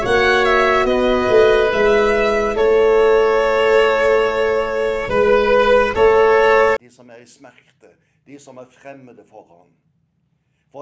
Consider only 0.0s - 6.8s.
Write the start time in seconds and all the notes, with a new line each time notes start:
0.00 A#3 F#4 C#5 F#5
0.44 E5
0.84 B3 B4 D#5
1.29 A3
1.70 G#3 E4 E5
2.54 A3 A4 C#5
5.08 G#3 B4
5.94 A3 A4 C#5